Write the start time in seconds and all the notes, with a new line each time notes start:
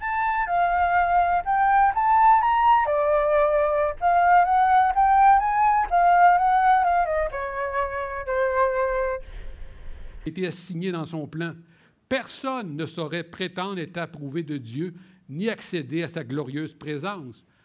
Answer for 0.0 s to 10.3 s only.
0.00 A5
0.46 F5
1.44 G5
1.94 A5
2.41 A#5
2.86 D5
4.00 F5
4.44 F#5
4.95 G5
5.39 G#5
5.90 F5
6.37 F#5
6.84 F5
7.05 D#5
7.31 C#5
8.26 C5